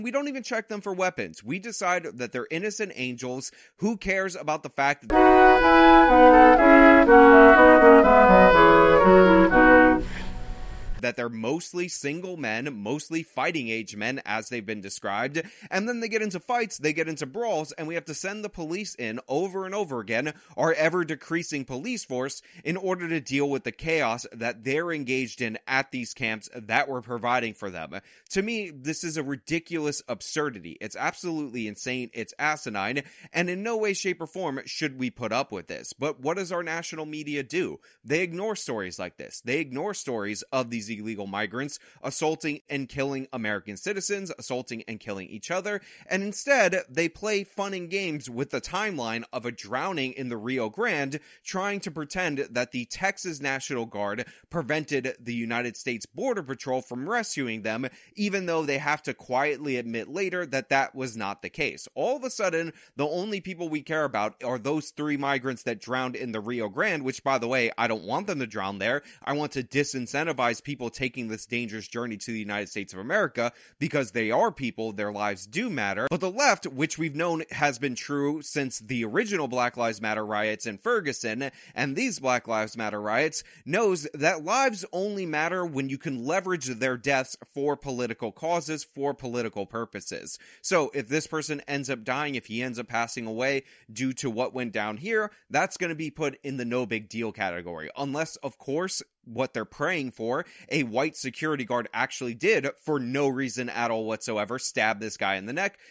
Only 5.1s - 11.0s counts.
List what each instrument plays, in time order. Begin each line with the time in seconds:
5.10 bassoon D#4, clarinet F#4, oboe B4, flute F#5
5.58 clarinet E4, bassoon E4, flute G#5
6.07 bassoon B3, clarinet D#4, flute F#5
6.31 oboe A4
6.56 bassoon C#4, clarinet E4, oboe G#4, flute E5
7.05 bassoon A#3, clarinet C#4, oboe F#4, flute F#5
7.31 flute E5
7.54 bassoon B3, clarinet D#4, flute D#5
7.80 bassoon A#3, clarinet C#4
8.02 bassoon G#3, clarinet B3, oboe B4, flute E5
8.27 bassoon F#3, flute D#5
8.52 bassoon E3, clarinet G#4, flute C#5
8.98 bassoon F#3, clarinet F#4, oboe A#4
9.25 clarinet E4
9.49 bassoon B2, clarinet D#4, oboe F#4, flute B4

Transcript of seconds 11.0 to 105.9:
that they're mostly single men, mostly fighting age men as they've been described, and then they get into fights, they get into brawls, and we have to send the police in over and over again, our ever decreasing police force, in order to deal with the chaos that they're engaged in at these camps that we're providing for them. To me, this is a ridiculous absurdity. It's absolutely insane. It's asinine. And in no way, shape, or form should we put up with this. But what does our national media do? They ignore stories like this. They ignore stories of these illegal migrants assaulting and killing American citizens, assaulting and killing each other, and instead they play fun and games with the timeline of a drowning in the Rio Grande, trying to pretend that the Texas National Guard prevented the United States Border Patrol from rescuing them, even though they have to quietly admit later that that was not the case. All of a sudden, the only people we care about are those three migrants that drowned in the Rio Grande, which by the way, I don't want them to drown there. I want to disincentivize people taking this dangerous journey to the United States of America because they are people, their lives do matter. But the left, which we've known has been true since the original Black Lives Matter riots in Ferguson and these Black Lives Matter riots, knows that lives only matter when you can leverage their deaths for political causes, for political purposes. So if this person ends up dying, if he ends up passing away due to what went down here, that's going to be put in the no big deal category. Unless, of course, what they're praying for. A white security guard actually did, for no reason at all whatsoever, stab this guy in the neck.